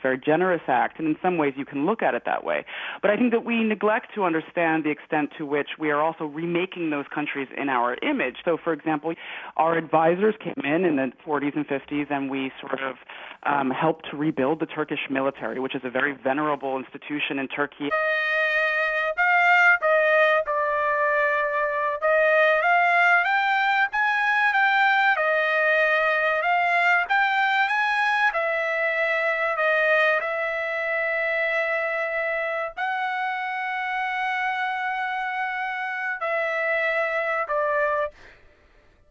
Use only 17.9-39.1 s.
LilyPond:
\new Staff \with { instrumentName = "trumpet" } { \time 4/4 \tempo 4 = 95 dis''2 f''4 dis''4 | d''2~ d''8 dis''4 f''8~ | f''8 g''4 gis''4 g''4 dis''8~ | dis''4. f''4 g''4 gis''8~ |
gis''8 e''2 dis''4 e''8~ | e''2.~ e''8 fis''8~ | fis''1~ | fis''4 e''2 d''4 | }